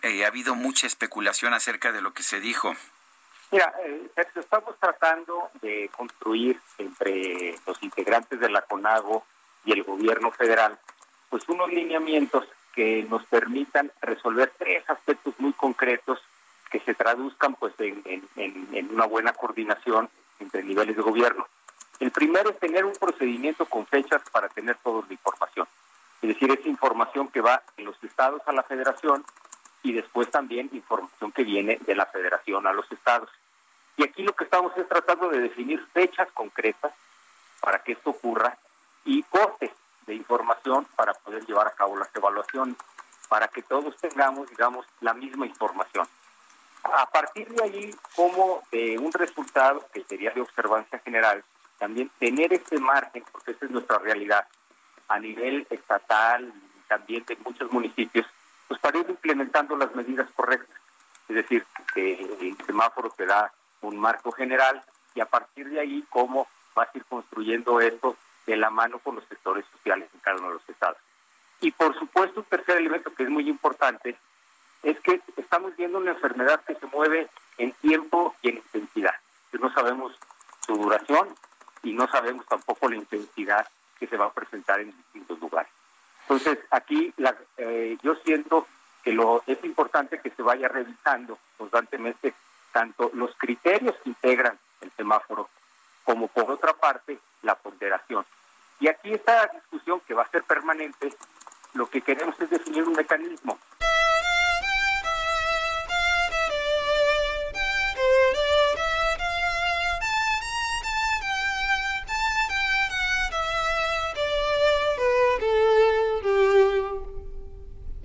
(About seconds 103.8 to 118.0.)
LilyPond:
\new Staff \with { instrumentName = "violin" } { \time 4/4 \tempo 4 = 145 e''4 f''4 g''4 e''4~ | e''4 f''4 e''8 d''4.~ | d''4 g''4 c''4 d''4 | e''4 f''2 a''4 |
ais''4 a''4 g''2 | a''4 g''4 fis''4 e''4~ | e''4 d''2 b'4 | a'2 g'2 | }